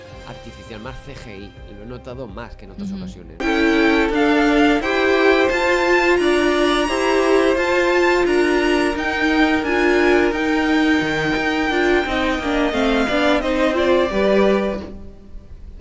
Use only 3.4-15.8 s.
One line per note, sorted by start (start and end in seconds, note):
3.40 4.09 C#4
3.40 4.10 E4
3.40 4.81 A4
3.40 4.09 G5
4.09 4.78 D4
4.09 4.83 D4
4.09 4.81 F5
4.79 5.48 E4
4.79 5.49 G4
4.79 6.19 C5
4.79 5.48 G5
5.48 6.87 F4
5.48 6.19 F4
5.48 6.16 A5
6.16 6.88 D4
6.16 6.88 D5
6.16 7.54 A#5
6.88 7.55 E4
6.88 7.56 G4
6.88 8.25 C5
7.55 8.24 F4
7.55 8.94 F4
7.55 8.25 A5
8.25 8.94 D4
8.25 12.06 A#4
8.25 8.95 A#5
8.95 9.62 D#4
8.95 9.64 D#4
8.95 9.64 G5
9.62 10.31 D4
9.62 10.33 F4
9.62 10.33 G#5
10.31 11.00 D#4
10.31 11.71 D#4
10.31 12.72 G5
11.01 11.35 D#3
11.36 11.70 D#4
11.70 12.04 D4
11.70 12.05 F4
12.05 12.39 C4
12.05 12.41 D#4
12.05 13.07 D#5
12.39 12.71 A#3
12.39 12.72 D4
12.71 13.06 A3
12.71 13.07 C4
12.71 13.41 F5
13.07 13.41 B3
13.07 13.43 D4
13.07 13.42 D5
13.41 14.10 C4
13.41 13.73 D#4
13.41 14.11 C5
13.41 13.75 D#5
13.73 14.08 F4
13.73 14.80 D5
14.10 14.80 G3
14.10 14.79 G4
14.10 14.81 B4